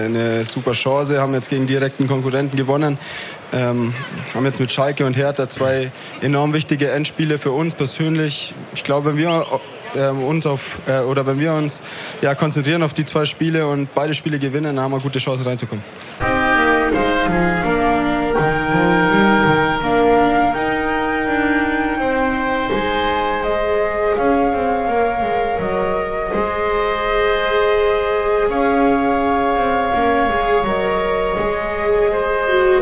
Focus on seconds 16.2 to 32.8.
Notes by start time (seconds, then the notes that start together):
16.20 C4 D#4 G4 D#5
16.55 A#3
16.93 G#3 C5 F5
17.26 F3 G#4
17.62 A#3 D4 A#4
18.33 D#3 D#4 G5
18.72 F3
19.08 G3
19.45 D#3
19.81 A#3 D4 F5
20.53 D#4 G5
21.27 D4
21.97 C4 C5
22.71 G#3 G#5
23.42 G#4 D#5
24.15 C#4 C#5 F5
24.53 C4
24.87 A#3 A#4
25.22 G#3
25.59 F#3 D#5
26.30 G#3 G#4 C5
28.48 C#4 C#5 F5
29.56 C4
29.93 A#3 C#4
30.28 G#3 G#4
30.64 F#3 A#4 D#5
31.37 G#3 G#4
32.11 C5
32.47 F#4